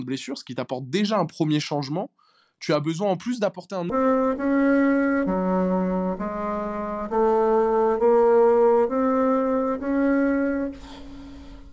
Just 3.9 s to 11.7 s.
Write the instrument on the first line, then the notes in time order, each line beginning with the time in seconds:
bassoon
3.90 C4
4.37 C#4
5.26 F#3
6.18 G#3
7.09 A3
7.99 A#3
8.88 C4
9.79 C#4